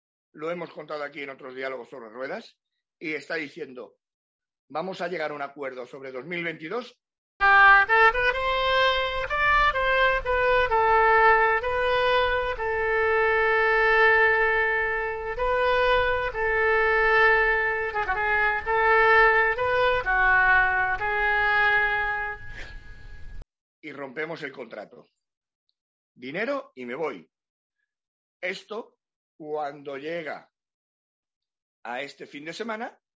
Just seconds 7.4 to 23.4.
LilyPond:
\new Staff \with { instrumentName = "oboe" } { \time 4/4 \tempo 4 = 128 g'4 a'8 b'8 c''2 | d''4 c''4 b'4 a'4~ | a'4 b'2 a'4~ | a'1~ |
a'4 b'2 a'4~ | a'2~ a'8 gis'16 fis'16 gis'4 | a'2 b'4 fis'4~ | fis'4 gis'2. | }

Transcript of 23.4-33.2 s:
y rompemos el contrato. Dinero y me voy. Esto cuando llega a este fin de semana,